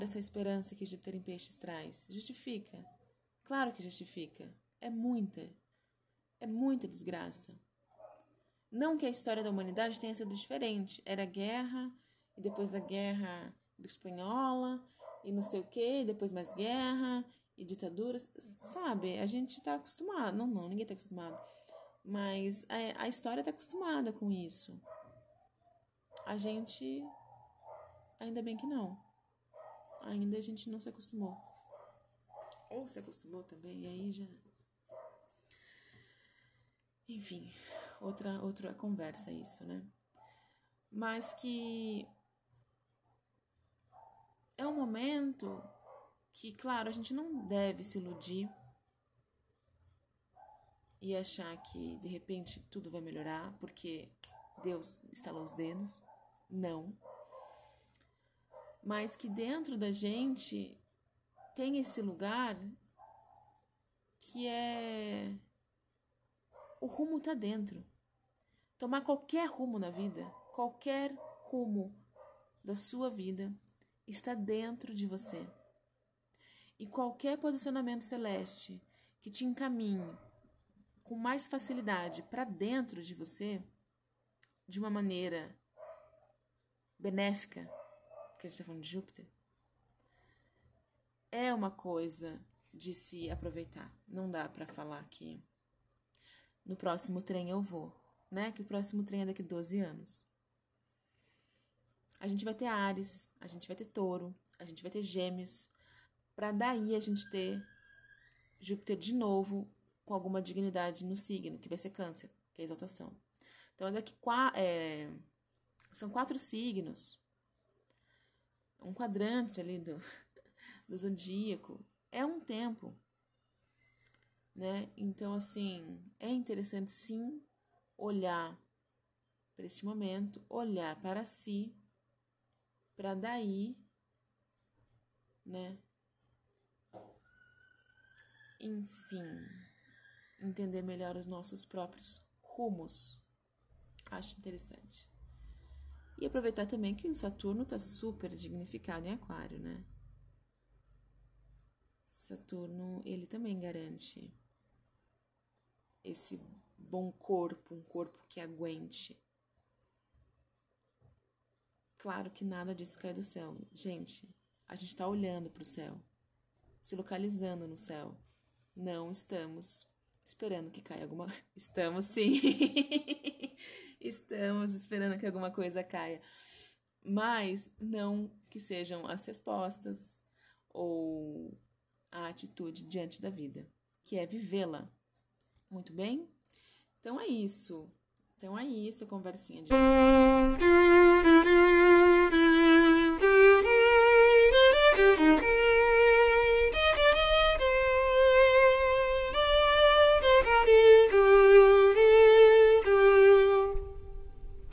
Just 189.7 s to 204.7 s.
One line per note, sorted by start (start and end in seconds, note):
189.70 190.57 C4
190.60 191.24 F4
191.24 191.44 E4
191.44 192.31 F4
192.31 193.18 E4
193.20 193.64 G4
193.64 194.51 A#4
194.51 194.73 C5
194.73 194.95 D5
194.96 195.17 G4
195.17 195.39 D#4
195.41 196.72 A#4
196.73 196.95 D#5
196.96 197.14 D5
197.14 197.58 D#5
197.58 199.33 C5
199.33 200.21 D5
200.21 200.43 C5
200.44 200.65 A#4
200.65 201.09 A4
201.11 201.95 G4
201.95 202.82 A4
202.84 203.72 G4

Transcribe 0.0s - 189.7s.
essa esperança que Júpiter em Peixes traz. Justifica. Claro que justifica. É muita. É muita desgraça. Não que a história da humanidade tenha sido diferente. Era guerra, e depois da guerra espanhola, e não sei o quê, e depois mais guerra, e ditaduras. Sabe, a gente tá acostumado. Não, não, ninguém tá acostumado. Mas a, a história tá acostumada com isso. A gente. Ainda bem que não. Ainda a gente não se acostumou. Ou se acostumou também, e aí já. Enfim, outra, outra conversa isso, né? Mas que é um momento que, claro, a gente não deve se iludir e achar que de repente tudo vai melhorar porque Deus estalou os dedos. Não. Mas que dentro da gente tem esse lugar que é o rumo está dentro. Tomar qualquer rumo na vida, qualquer rumo da sua vida está dentro de você. E qualquer posicionamento celeste que te encaminhe com mais facilidade para dentro de você, de uma maneira benéfica, que a gente está falando de Júpiter, é uma coisa de se aproveitar. Não dá para falar que no próximo trem eu vou, né? Que o próximo trem é daqui 12 anos. A gente vai ter Ares, a gente vai ter Touro, a gente vai ter Gêmeos, para daí a gente ter Júpiter de novo com alguma dignidade no signo, que vai ser Câncer, que é exaltação. Então, daqui é, são quatro signos, um quadrante ali do, do zodíaco. É um tempo né? Então, assim, é interessante sim olhar para esse momento, olhar para si, para daí, né? Enfim, entender melhor os nossos próprios rumos. Acho interessante. E aproveitar também que o Saturno está super dignificado em Aquário, né? Saturno, ele também garante esse bom corpo, um corpo que aguente. Claro que nada disso cai do céu. Gente, a gente está olhando para o céu, se localizando no céu. Não estamos esperando que caia alguma. Estamos sim. estamos esperando que alguma coisa caia. Mas não que sejam as respostas ou a atitude diante da vida, que é vivê-la muito bem? Então é isso. Então é isso, a conversinha de